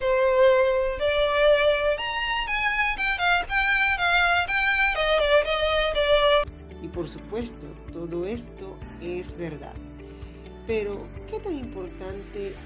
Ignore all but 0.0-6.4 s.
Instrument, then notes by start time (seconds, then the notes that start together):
violin
0.00 C5
0.99 D5
1.97 A#5
2.47 G#5
2.97 G5
3.18 F5
3.49 G5
3.97 F5
4.47 G5
4.95 D#5
5.19 D5
5.44 D#5
5.94 D5